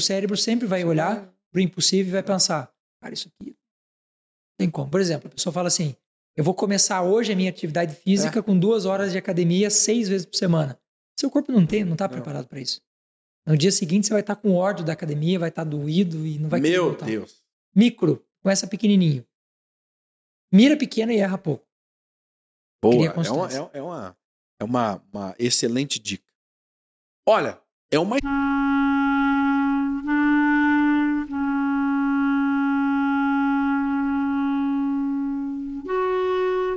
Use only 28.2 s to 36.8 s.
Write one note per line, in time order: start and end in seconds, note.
28.23 30.03 C#4
30.03 31.26 D4
31.27 35.85 C#4
35.85 36.77 F#4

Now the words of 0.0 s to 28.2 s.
cérebro sempre vai olhar pro impossível e vai pensar, cara, isso aqui tem como. Por exemplo, a pessoa fala assim, eu vou começar hoje a minha atividade É. física com duas horas de academia seis vezes por semana. Seu corpo não tem, não está preparado para isso. No dia seguinte você vai estar com ódio da academia, vai estar doído e não vai Meu. Deus. Micro, começa pequenininho. Mira pequena e erra pouco. Boa, é, uma, é, é uma, é uma, uma excelente dica. Olha, é uma